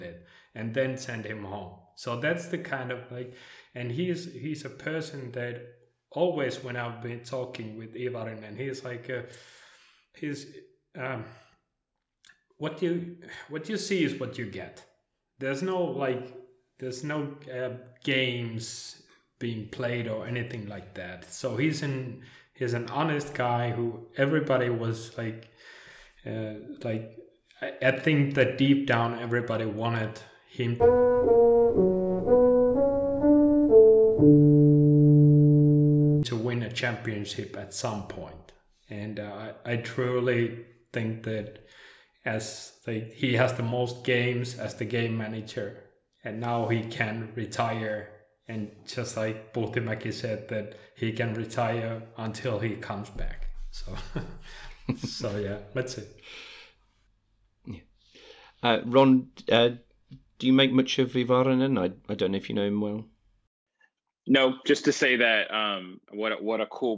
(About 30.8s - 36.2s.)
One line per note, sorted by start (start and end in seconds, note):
30.80 31.26 B3
31.26 31.74 A#3
31.76 32.24 F#3
32.26 32.74 B3
32.74 33.21 C#4
33.21 33.69 D4
33.69 34.17 A3
34.18 36.23 D3